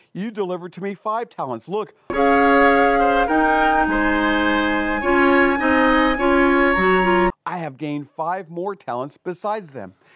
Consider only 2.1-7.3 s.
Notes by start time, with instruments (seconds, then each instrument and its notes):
2.10 bassoon C#4, clarinet G#4, oboe C#5
2.16 flute F5
2.99 oboe C5
3.26 clarinet D#4, bassoon D#4, oboe A#4, flute G5
3.86 bassoon G#3, oboe C5, flute G#5
5.01 bassoon C#4, clarinet F4, oboe C#5
5.57 bassoon C4, clarinet D#4, oboe D#5
6.17 bassoon C#4, clarinet F4, oboe C#5
6.72 bassoon F#3, clarinet F#4, flute A#5
7.02 clarinet F4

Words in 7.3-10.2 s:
I have gained five more talents besides them.